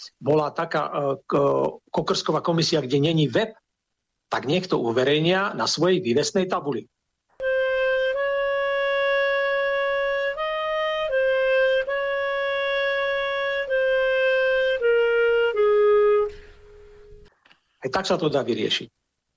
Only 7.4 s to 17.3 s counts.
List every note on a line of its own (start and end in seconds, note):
7.40 8.14 C5
8.14 10.35 C#5
10.35 11.09 D#5
11.09 11.83 C5
11.86 13.67 C#5
13.67 14.78 C5
14.79 15.53 A#4
15.53 16.28 G#4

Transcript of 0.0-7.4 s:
bola taká uh, kokrsková komisia, kde není web, tak niekto uverejnia na svojej vývesnej tabuli.